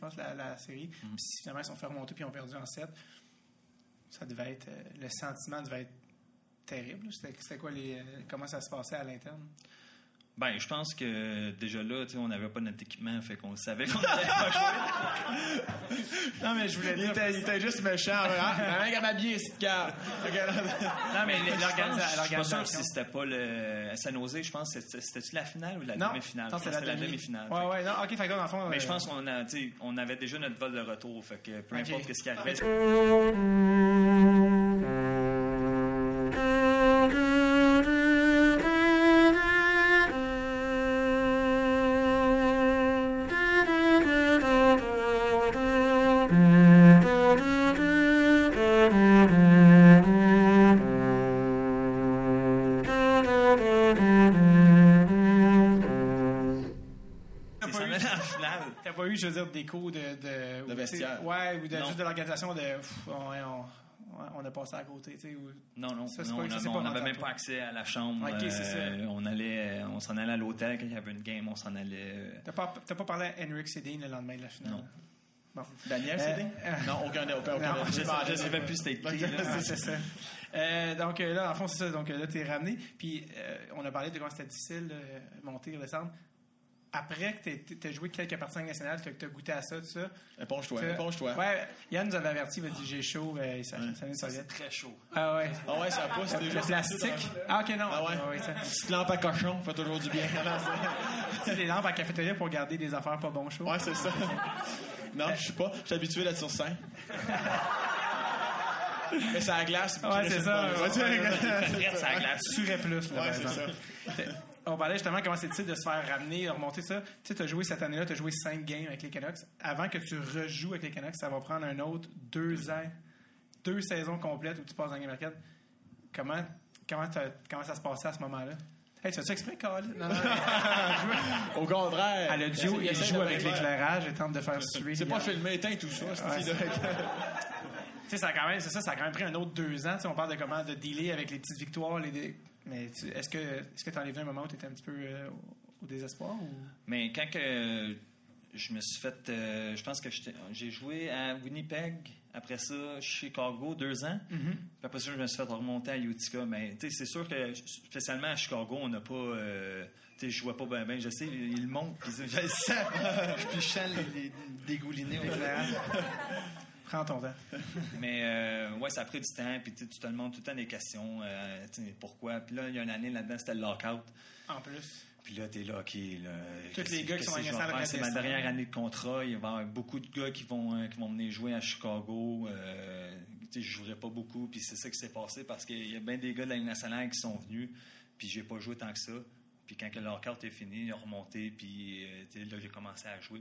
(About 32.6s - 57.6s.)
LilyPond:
\new Staff \with { instrumentName = "cello" } { \time 4/4 \tempo 4 = 80 a4 g2 c4~ | c4 c'4 cis'4 d'4 | e'4 f'4 c'2~ | c'2~ c'16 f'8 e'8 d'8 c'16~ |
c'16 ais4 c'4 f4 b8 cis'16~ | cis'16 d'4 a8 g8 f4 g8.~ | g16 c2~ c8. c'8 b8 | a8 g8 f4 g4 c4 | }